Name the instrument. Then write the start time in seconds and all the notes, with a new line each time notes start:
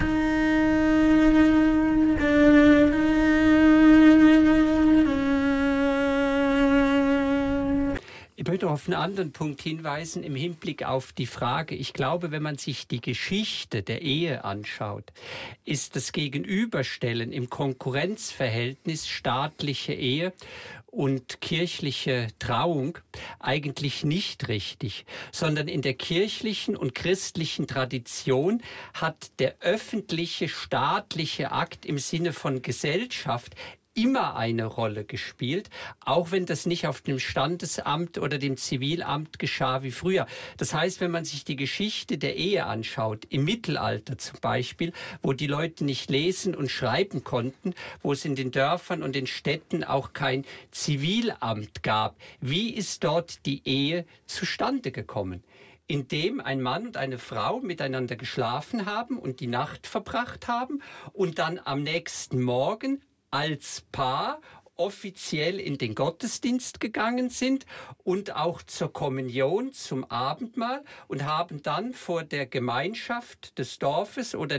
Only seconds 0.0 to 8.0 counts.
cello
0.00 D#4
2.19 D4
2.91 D#4
5.05 C#4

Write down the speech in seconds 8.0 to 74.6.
Ich möchte auf einen anderen Punkt hinweisen im Hinblick auf die Frage. Ich glaube, wenn man sich die Geschichte der Ehe anschaut, ist das Gegenüberstellen im Konkurrenzverhältnis staatliche Ehe und kirchliche Trauung eigentlich nicht richtig, sondern in der kirchlichen und christlichen Tradition hat der öffentliche staatliche Akt im Sinne von Gesellschaft immer eine Rolle gespielt, auch wenn das nicht auf dem Standesamt oder dem Zivilamt geschah wie früher. Das heißt, wenn man sich die Geschichte der Ehe anschaut, im Mittelalter zum Beispiel, wo die Leute nicht lesen und schreiben konnten, wo es in den Dörfern und den Städten auch kein Zivilamt gab, wie ist dort die Ehe zustande gekommen? indem ein Mann und eine Frau miteinander geschlafen haben und die Nacht verbracht haben und dann am nächsten Morgen als Paar offiziell in den Gottesdienst gegangen sind und auch zur Kommunion, zum Abendmahl und haben dann vor der Gemeinschaft des Dorfes oder